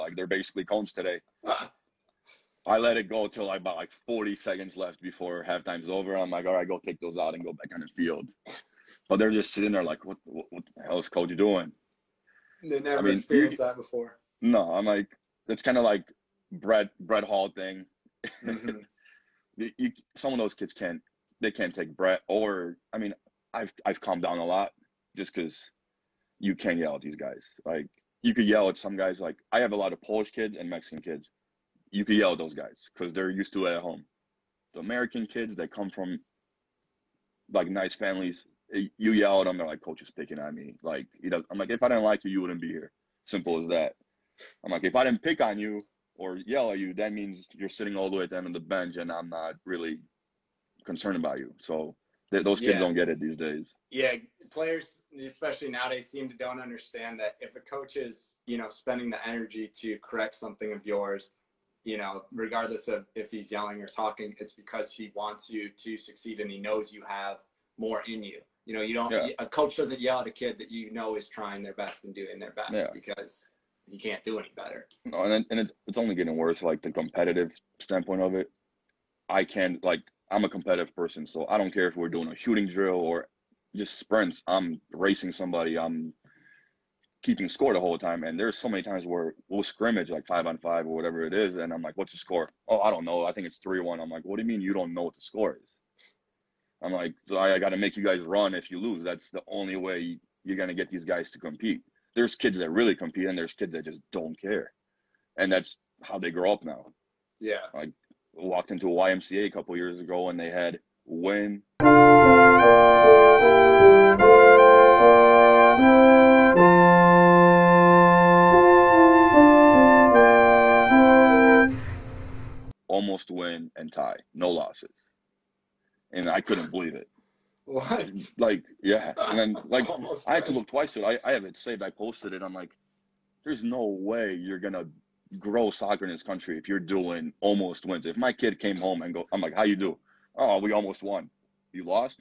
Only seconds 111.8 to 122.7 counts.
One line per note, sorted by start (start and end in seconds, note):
111.80 112.19 D4
111.80 113.40 F4
111.80 112.60 A4
111.80 112.58 F5
112.22 112.60 C4
112.58 113.00 A#3
112.58 113.39 D5
112.58 114.16 G5
113.02 113.39 A3
113.39 113.79 A#3
113.39 114.19 E4
113.39 114.18 G4
113.79 114.18 G3
114.18 114.98 A3
114.18 115.77 F4
114.18 114.97 C5
114.18 114.57 F5
114.57 116.55 G5
114.97 115.77 A#3
114.97 115.76 D5
115.77 116.53 C4
115.77 116.57 E4
115.77 119.32 C5
116.53 118.51 F3
116.53 120.88 F4
116.53 120.11 A5
118.52 118.91 F4
118.91 119.30 E4
119.32 119.72 D4
119.32 120.90 D5
119.73 120.11 C4
120.11 120.89 A#3
120.11 121.71 G5
120.88 121.68 C4
120.88 121.67 E4
120.88 121.29 C5
121.29 121.69 A#4